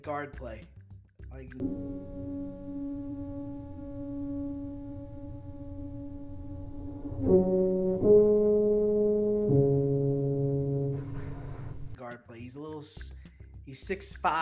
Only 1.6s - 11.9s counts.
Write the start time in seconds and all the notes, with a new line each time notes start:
1.60 C#4
7.27 F#3
8.03 G#3
9.49 C#3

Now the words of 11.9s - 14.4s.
guard play. He's a little He's 6'5",